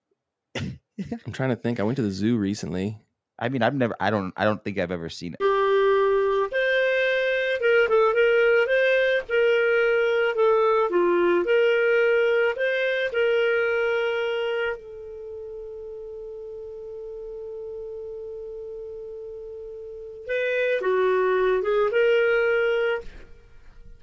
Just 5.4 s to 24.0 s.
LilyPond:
\new Staff \with { instrumentName = "clarinet" } { \time 4/4 \tempo 4 = 109 g'2 c''2 | ais'8 a'8 ais'4 c''4 ais'4~ | ais'4 a'4 f'4 ais'4~ | ais'4 c''4 ais'2~ |
ais'4 a'2.~ | a'1~ | a'2. b'4 | fis'4. gis'8 ais'2 | }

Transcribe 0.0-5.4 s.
I'm trying to think. I went to the zoo recently. I mean, I've never. I don't. I don't think I've ever seen.